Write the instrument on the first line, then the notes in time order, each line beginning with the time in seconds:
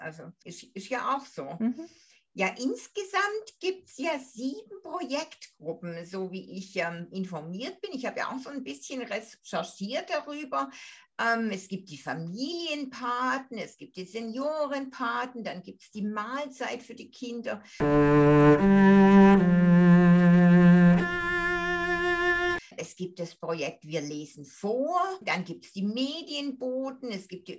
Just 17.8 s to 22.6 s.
cello
17.80 D3
18.59 G3
19.38 F3
20.99 F4